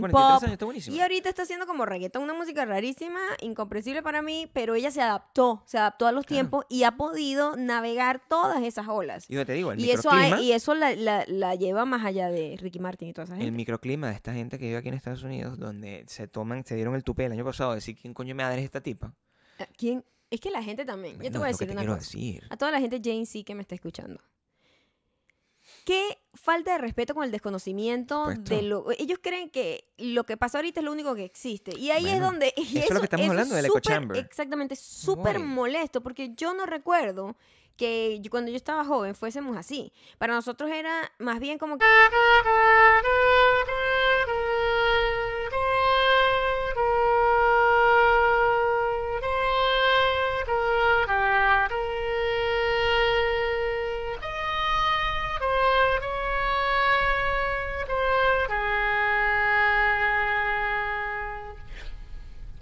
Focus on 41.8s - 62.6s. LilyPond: \new Staff \with { instrumentName = "oboe" } { \time 4/4 \tempo 4 = 97 a'8 ais'8 a'4 b'4 c''4 | ais'2 c''2 | ais'1 | c''2 ais'4 g'4 |
ais'1 | dis''2 c''4 cis''4~ | cis''2 c''4 gis'4~ | gis'1 | }